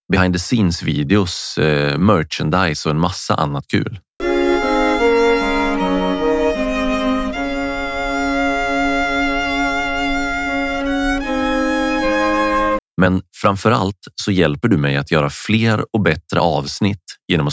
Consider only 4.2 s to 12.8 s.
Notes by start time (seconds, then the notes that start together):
4.20 C#4 F4 G#4 F5
4.61 C4 D#4
4.98 A#3 C#4 A#4
5.40 G#3
5.78 F#3 D#5
6.17 D#3
6.54 G#3 C4 G#4
7.32 C#3 C#4 F5
10.45 C#4
10.85 F#5
11.20 C4 D#4 G#5
12.01 G#3 C5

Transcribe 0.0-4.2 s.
Behind the scenes videos, eh, merchandise och en massa annat kul.